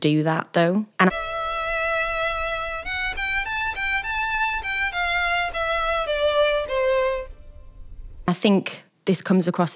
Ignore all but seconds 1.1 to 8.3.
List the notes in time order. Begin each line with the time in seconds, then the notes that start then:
1.10 E5
2.85 F#5
3.16 G5
3.45 A5
3.75 G5
4.03 A5
4.62 G5
4.92 F5
5.53 E5
6.06 D5
6.68 C5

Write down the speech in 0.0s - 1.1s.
do that though. And